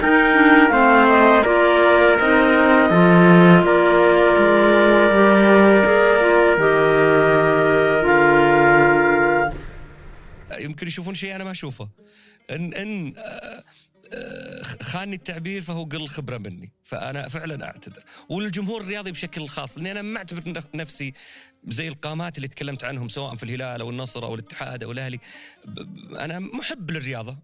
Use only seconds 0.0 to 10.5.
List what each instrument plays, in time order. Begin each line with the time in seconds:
0.00 cello D#4, clarinet D#4 G5, trumpet A#4
0.33 clarinet D4
0.68 cello A3, clarinet C4 F5, trumpet C5
1.07 clarinet D#5
1.43 cello A#3, clarinet F4 D5, trumpet A#4
2.18 cello C4, clarinet D#4 D#5
2.90 cello F3, clarinet F4, trumpet A4
3.62 cello A#3, trumpet A#4, clarinet D5
4.37 cello G#3
5.10 cello G3, clarinet G4
5.83 cello A#3, clarinet G#4
6.20 clarinet F4
6.57 cello D#3, clarinet G4 D#5
8.00 cello D3, clarinet F4 F5